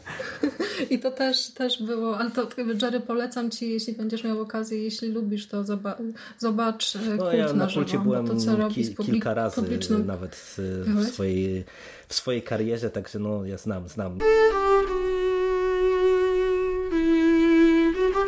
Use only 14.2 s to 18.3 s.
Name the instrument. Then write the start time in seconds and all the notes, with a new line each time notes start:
viola
14.20 A4
14.51 G4
14.88 F#4
16.91 E4
17.94 F#4
18.13 G4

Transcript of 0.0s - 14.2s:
I to też, też było, ale to Jerry polecam ci, jeśli będziesz miał okazję, jeśli lubisz, to zoba zobacz e, No kult ja na żywo, byłem to, co robi ki, kilka razy publicznym... nawet y, w swojej, w swojej karierze, także no ja znam, znam.